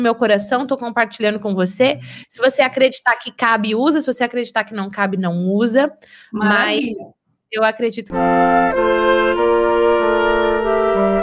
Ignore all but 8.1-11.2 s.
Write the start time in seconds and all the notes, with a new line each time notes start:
8.10 F3 C4 A4 F5
8.71 A3 F4 C5
9.35 A#3 A#4 D5
9.99 A3
10.61 G4 E5
10.94 G3